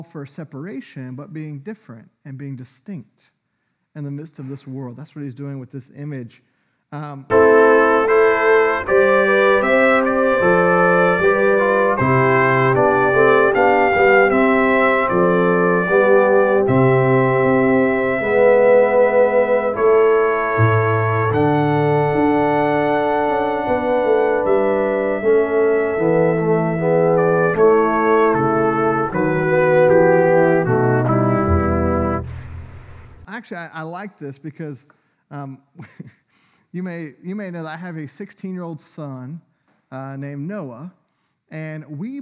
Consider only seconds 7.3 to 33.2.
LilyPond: <<
  \new Staff \with { instrumentName = "trumpet" } { \time 4/4 \tempo 4 = 77 a'4 c''4 d''4 e''8 d''8~ | d''2 c''4 d''4 | f''4 e''4 d''2 | e''1 |
cis''2 fis''2~ | fis''2 e''2~ | e''4. d''8 cis''4 a'4 | b'4 g'4 fis'8 e'4. | }
  \new Staff \with { instrumentName = "horn" } { \time 4/4 e'4 a'4 c''8 b'8 c''4~ | c''4 b'4 g'2~ | g'2 a'4 g'4~ | g'2 b'2 |
a'1~ | a'4 b'2 a'4~ | a'4 gis'4 e'2 | fis'4. e'8 dis'4 b4 | }
  \new Staff \with { instrumentName = "trombone" } { \time 4/4 c'4 e'4 g'2 | a'4 g'8 f'8 e'4 d'8 c'8 | d'8 b8 c'2 b4 | c'2 b2 |
e'2 d'2~ | d'2. cis'4 | b8 a8 b4 a2 | fis8 b4. a8 g4. | }
  \new Staff \with { instrumentName = "tuba" } { \time 4/4 a2 g4 c'4 | f4 g4 c4 b8 a8 | b8 g8 c'4 f4 g4 | c4 c'4 gis2 |
a4 a,4 d4 d'4~ | d'8 cis'8 b8 a8 g4 a4 | e2 a4 cis4 | dis4 e4 b,4 e,4 | }
>>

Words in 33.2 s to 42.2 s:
actually, I, I, like this because um, you, may, you may know that I have a 16 year old son uh, named Noah, and we